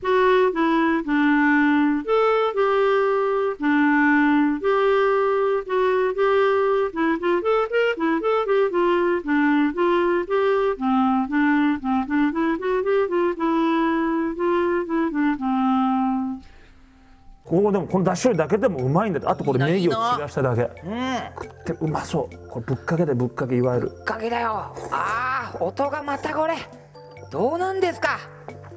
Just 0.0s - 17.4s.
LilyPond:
\new Staff \with { instrumentName = "clarinet" } { \time 4/4 \tempo 4 = 117 fis'4 e'4 d'2 | a'4 g'2 d'4~ | d'4 g'2 fis'4 | g'4. e'8 f'8 a'8 ais'8 e'8 |
a'8 g'8 f'4 d'4 f'4 | g'4 c'4 d'4 c'8 d'8 | e'8 fis'8 g'8 f'8 e'2 | f'4 e'8 d'8 c'2 | }